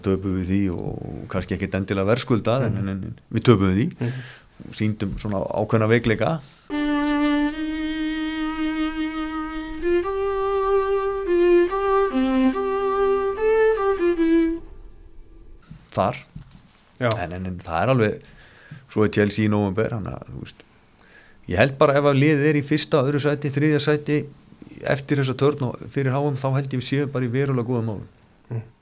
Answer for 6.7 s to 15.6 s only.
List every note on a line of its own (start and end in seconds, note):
6.70 7.52 D4
7.52 9.81 D#4
9.82 10.03 F4
10.03 11.26 G4
11.26 11.68 F4
11.70 12.10 G4
12.10 12.52 C4
12.53 13.36 G4
13.37 13.76 A4
13.76 13.97 G4
13.99 14.16 F4
14.16 14.58 E4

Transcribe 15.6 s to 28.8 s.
þar. En, en, en það er alveg svo er Chelsea í november þú veist ég held bara ef að liðið er í fyrsta, öðru sæti, þriðja sæti eftir þessa törn og fyrir háum þá held ég við séum bara í verulega góða málum. Mm.